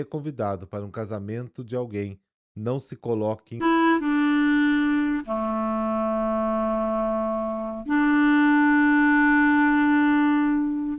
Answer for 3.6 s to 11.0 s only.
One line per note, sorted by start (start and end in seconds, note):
3.60 3.99 E4
3.99 5.24 D4
5.25 7.85 A3
7.85 10.98 D4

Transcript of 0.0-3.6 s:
convidado para um casamento de alguém, não se coloque